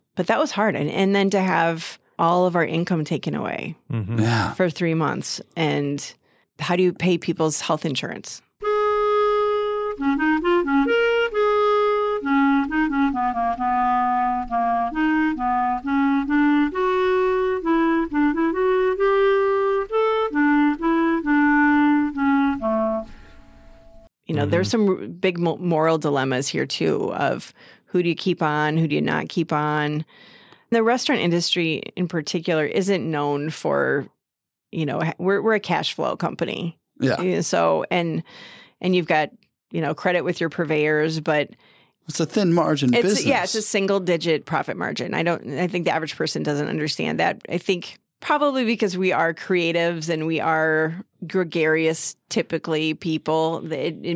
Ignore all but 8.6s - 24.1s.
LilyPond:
\new Staff \with { instrumentName = "clarinet" } { \time 4/4 \tempo 4 = 133 gis'2. cis'8 dis'8 | f'8 cis'8 ais'4 gis'2 | cis'4 dis'8 cis'8 b8 ais8 b4~ | b4 ais4 dis'4 b4 |
cis'4 d'4 fis'2 | e'4 d'8 e'8 fis'4 g'4~ | g'4 a'4 d'4 e'4 | d'2 cis'4 a4 | }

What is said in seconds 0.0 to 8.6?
But that was hard, and and then to have all of our income taken away Mhm. Yeah. for three months, and how do you pay people's health insurance?